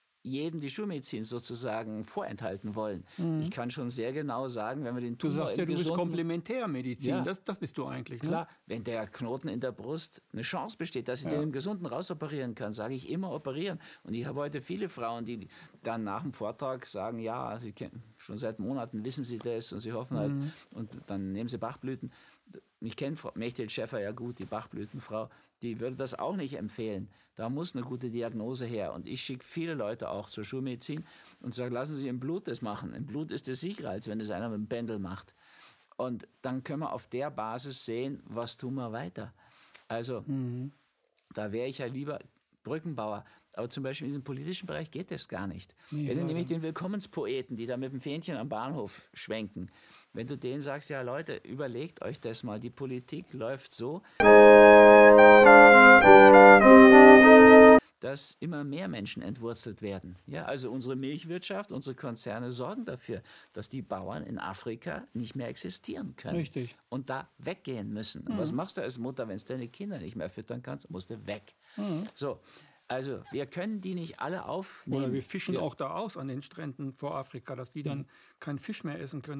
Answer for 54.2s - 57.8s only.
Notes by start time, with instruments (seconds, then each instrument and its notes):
54.20 tuba G#3, trombone D#4, horn C5, trumpet G#5
55.17 trumpet G5
55.43 trombone D4, trumpet F5
55.71 trombone C4
56.01 tuba G3, trombone D4, horn B4, trumpet G5
56.33 trumpet F5
56.60 trombone C4, tuba C4, trumpet D#5
56.66 horn G4
56.90 trombone D4
57.21 trombone D#4, horn A4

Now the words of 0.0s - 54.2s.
jedem die Schulmedizin sozusagen vorenthalten wollen. Mhm. Ich kann schon sehr genau sagen, wenn wir den Tumor Du sagst ja, du bist Komplementärmedizin, ja. das, das bist du eigentlich. Ne? Klar, wenn der Knoten in der Brust eine Chance besteht, dass ich ja. den im Gesunden rausoperieren kann, sage ich immer operieren. Und ich habe heute viele Frauen, die dann nach dem Vortrag sagen, ja, sie kennen, schon seit Monaten wissen sie das und sie hoffen halt, mhm. und dann nehmen sie Bachblüten ich kenne Frau Mechthild Schäffer ja gut, die Bachblütenfrau, die würde das auch nicht empfehlen. Da muss eine gute Diagnose her. Und ich schicke viele Leute auch zur Schulmedizin und sage, lassen Sie im Blut das machen. Im Blut ist es sicherer, als wenn es einer mit dem Pendel macht. Und dann können wir auf der Basis sehen, was tun wir weiter. Also, mhm. da wäre ich ja lieber Brückenbauer. Aber zum Beispiel in diesem politischen Bereich geht das gar nicht. Ja, Wenn du nämlich den Willkommenspoeten, die da mit dem Fähnchen am Bahnhof schwenken, wenn du denen sagst, ja Leute, überlegt euch das mal, die Politik läuft so,